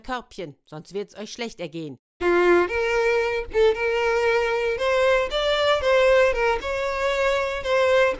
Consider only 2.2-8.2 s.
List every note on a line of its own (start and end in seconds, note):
2.20 2.67 F4
2.67 3.45 A#4
3.53 3.74 A4
3.74 4.77 A#4
4.77 5.29 C5
5.30 5.81 D5
5.81 6.33 C5
6.33 6.58 A#4
6.61 7.63 C#5
7.63 8.15 C5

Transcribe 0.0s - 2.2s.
Körbchen, sonst wird's euch schlecht ergehen.